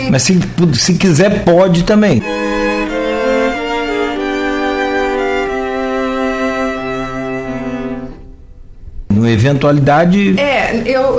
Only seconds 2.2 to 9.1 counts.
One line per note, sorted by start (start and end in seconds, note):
2.20 2.86 G#3
2.20 3.19 D#4
2.20 2.88 B4
2.20 2.85 G#5
2.87 3.51 A3
2.87 3.55 C5
2.87 4.18 F5
3.21 3.54 C4
3.51 4.16 A#3
3.51 5.49 D4
3.51 3.87 A#4
3.87 4.14 G#4
4.14 5.46 B3
4.14 8.05 G4
4.14 5.17 G5
5.17 5.48 F5
5.47 6.78 C4
5.47 7.45 C4
5.47 8.09 E5
6.79 8.09 C3
7.45 8.11 B3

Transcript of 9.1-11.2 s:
Numa eventualidade. É, eu.